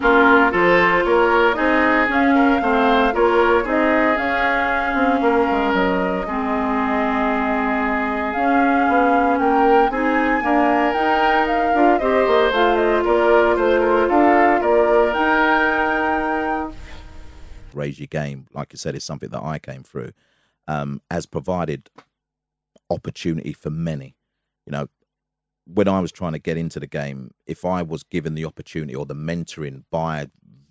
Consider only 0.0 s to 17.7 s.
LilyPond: <<
  \new Staff \with { instrumentName = "flute" } { \time 4/4 \tempo 4 = 115 ais'4 c''4 cis''4 dis''4 | f''2 cis''4 dis''4 | f''2. dis''4~ | dis''1 |
f''2 g''4 gis''4~ | gis''4 g''4 f''4 dis''4 | f''8 dis''8 d''4 c''4 f''4 | d''4 g''2. | }
  \new Staff \with { instrumentName = "oboe" } { \time 4/4 f'4 a'4 ais'4 gis'4~ | gis'8 ais'8 c''4 ais'4 gis'4~ | gis'2 ais'2 | gis'1~ |
gis'2 ais'4 gis'4 | ais'2. c''4~ | c''4 ais'4 c''8 ais'8 a'4 | ais'1 | }
  \new Staff \with { instrumentName = "clarinet" } { \time 4/4 cis'4 f'2 dis'4 | cis'4 c'4 f'4 dis'4 | cis'1 | c'1 |
cis'2. dis'4 | ais4 dis'4. f'8 g'4 | f'1~ | f'4 dis'2. | }
  \new Staff \with { instrumentName = "bassoon" } { \time 4/4 ais4 f4 ais4 c'4 | cis'4 a4 ais4 c'4 | cis'4. c'8 ais8 gis8 fis4 | gis1 |
cis'4 b4 ais4 c'4 | d'4 dis'4. d'8 c'8 ais8 | a4 ais4 a4 d'4 | ais4 dis'2. | }
>>